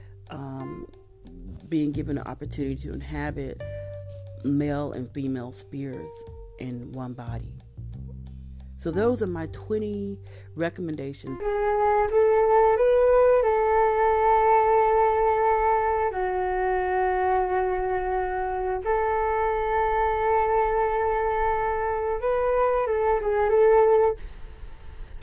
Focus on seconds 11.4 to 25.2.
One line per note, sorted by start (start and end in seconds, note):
11.40 12.07 G#4
12.10 12.76 A4
12.76 13.42 B4
13.42 16.11 A4
16.11 18.81 F#4
18.84 22.20 A4
22.20 22.86 B4
22.86 23.20 A4
23.21 23.49 G#4
23.49 24.17 A4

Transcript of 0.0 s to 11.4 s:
um, being given an opportunity to inhabit male and female spheres in one body. So those are my 20 recommendations.